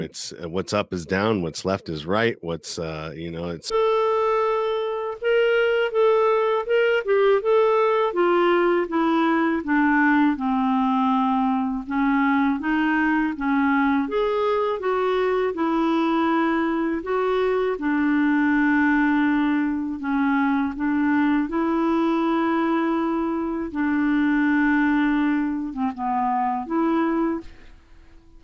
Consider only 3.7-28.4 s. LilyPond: \new Staff \with { instrumentName = "clarinet" } { \time 4/4 \tempo 4 = 81 a'2 ais'4 a'4 | ais'8 g'8 a'4 f'4 e'4 | d'4 c'2 cis'4 | dis'4 cis'4 gis'4 fis'4 |
e'2 fis'4 d'4~ | d'2 cis'4 d'4 | e'2. d'4~ | d'4.~ d'16 c'16 b4 e'4 | }